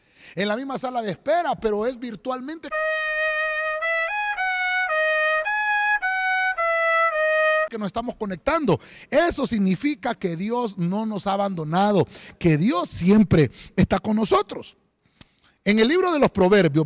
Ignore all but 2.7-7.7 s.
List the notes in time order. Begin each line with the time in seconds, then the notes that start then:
2.71 D#5
3.81 E5
4.08 G#5
4.36 F#5
4.88 D#5
5.44 G#5
6.01 F#5
6.56 E5
7.11 D#5